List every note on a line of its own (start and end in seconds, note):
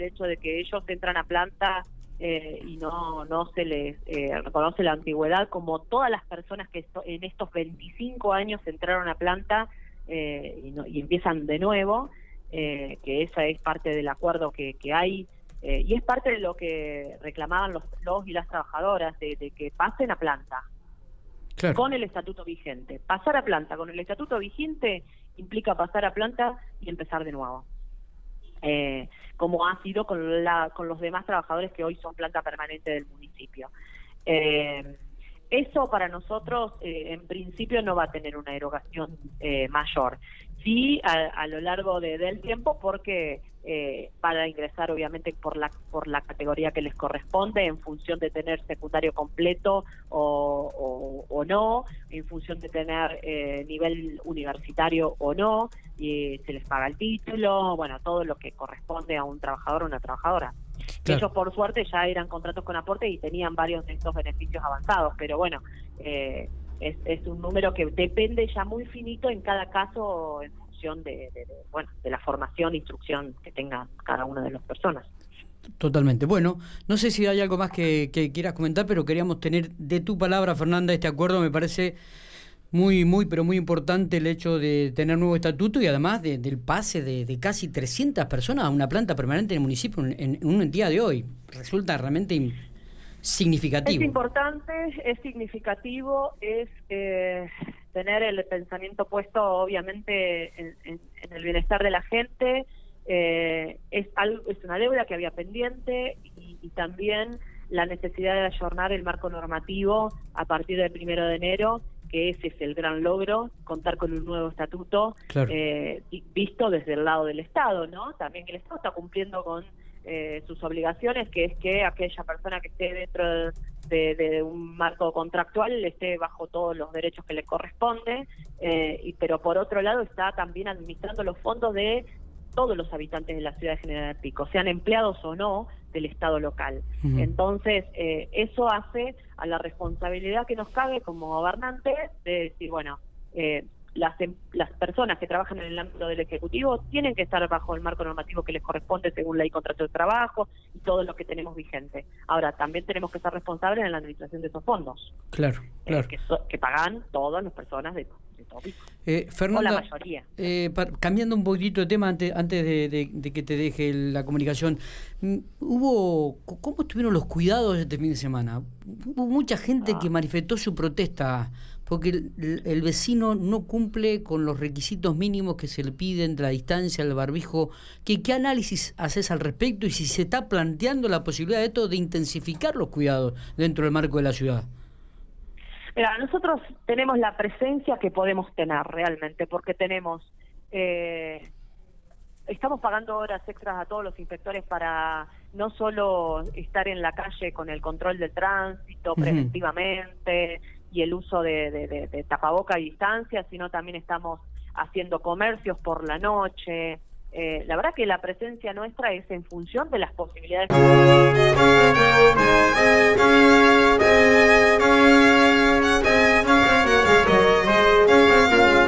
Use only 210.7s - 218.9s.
210.70 211.52 C#3
210.70 211.33 F4
210.70 211.54 G#4
210.70 211.33 C#5
211.34 211.54 F#4
211.34 211.55 D#5
211.54 211.75 C#4
211.54 211.95 G#4
211.54 212.35 C#5
211.54 211.93 F5
211.75 211.95 C4
211.93 212.37 A#3
211.93 212.35 A#4
211.93 212.34 G5
212.35 212.74 G#3
212.35 212.74 D#4
212.35 212.74 C5
212.35 213.17 G#5
212.74 213.14 C4
212.74 216.82 G#4
212.74 213.15 D#5
213.17 213.99 C#4
213.17 213.98 C#5
213.17 213.98 F5
213.98 214.79 C4
213.98 214.79 D#5
213.98 214.79 G#5
214.79 216.02 C#4
214.79 216.01 C#5
214.79 215.81 F5
215.83 216.03 F#5
216.03 216.43 C4
216.03 216.44 D#5
216.03 216.44 G#5
216.43 216.63 C#4
216.43 217.65 C#5
216.43 216.86 F5
216.65 216.84 C4
216.82 217.04 A#3
216.82 217.02 F#4
216.82 217.05 F#5
217.05 217.26 G#3
217.05 217.25 G#4
217.05 217.25 F5
217.25 217.67 F#3
217.25 217.66 A#4
217.25 218.07 D#5
217.65 218.07 G#3
217.65 218.48 G#4
217.65 218.06 C5
218.07 218.27 C#4
218.07 218.49 C#5
218.07 218.87 F5
218.29 218.48 C4
218.48 218.65 A#3
218.48 218.87 C#4
218.48 218.87 F4
218.65 218.86 G#3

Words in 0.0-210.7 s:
hecho de que ellos entran a planta eh, y no, no se les eh, reconoce la antigüedad, como todas las personas que en estos 25 años entraron a planta eh, y, y, empiezan de nuevo, que esa es parte del acuerdo que, que hay. y es parte de lo que reclamaban los, los y las trabajadoras, de, de que pasen a planta, con el estatuto vigente. Pasar a planta con el estatuto vigente implica pasar a planta y empezar de nuevo. Eh, como ha sido con, la, con los demás trabajadores que hoy son planta permanente del municipio. Eh, eso para nosotros, eh, en principio, no va a tener una erogación eh, mayor. Sí, a, lo largo de, del tiempo, porque eh, para ingresar, obviamente, por la por la categoría que les corresponde, en función de tener secundario completo o, o, no, en función de tener eh, nivel universitario o no, y se les paga el título, bueno, todo lo que corresponde a un trabajador o una trabajadora. Ellos, por suerte, ya eran contratos con aporte y tenían varios de estos beneficios avanzados, pero bueno, eh, es, es, un número que depende ya muy finito en cada caso en función de, bueno, de la formación e instrucción que tenga cada una de las personas. Totalmente. Bueno, no sé si hay algo más que, que quieras comentar, pero queríamos tener de tu palabra, Fernanda, este acuerdo me parece muy, muy, pero muy importante el hecho de tener nuevo estatuto y además del pase de, casi 300 personas a una planta permanente en el municipio en, un día de hoy. Resulta realmente significativo. Es importante, es significativo, es eh, tener el pensamiento puesto obviamente en, el bienestar de la gente. Eh, es, algo, es una deuda que había pendiente y, y también la necesidad de ayornar el marco normativo a partir del primero de enero que ese es el gran logro, contar con un nuevo estatuto eh, visto desde el lado del Estado, ¿no? También que el Estado está cumpliendo con eh, sus obligaciones, que es que aquella persona que esté dentro de, un marco contractual esté bajo todos los derechos que le corresponde, eh, y, pero por otro lado está también administrando los fondos de todos los habitantes de la ciudad de General Pico, sean empleados o no del Estado local. Entonces, eh, eso hace a la responsabilidad que nos cabe como gobernantes de decir, bueno, eh, las, em, las personas que trabajan en el ámbito del Ejecutivo tienen que estar bajo el marco normativo que les corresponde según la ley contrato de trabajo y todo lo que tenemos vigente. Ahora, también tenemos que ser responsables en la administración de esos fondos. Claro, eh, claro. que, pagan todas las personas de, eh, Fernanda, o la mayoría. Eh, cambiando un poquito de tema antes, antes de, que te deje la comunicación, mm, hubo ¿cómo estuvieron los cuidados este fin de semana? Hubo mucha gente que ah. manifestó su protesta porque el, vecino no cumple con los requisitos mínimos que se le piden de la distancia, el barbijo. ¿Qué, ¿Qué análisis haces al respecto y si se está planteando la posibilidad de esto de intensificar los cuidados dentro del marco de la ciudad? Mira, nosotros tenemos la presencia que podemos tener realmente, porque tenemos, eh, estamos pagando horas extras a todos los inspectores para no solo estar en la calle con el control del tránsito preventivamente, y el uso de, de, tapaboca a distancia, sino también estamos haciendo comercios por la noche. Eh, la verdad que la presencia nuestra es en función de las posibilidades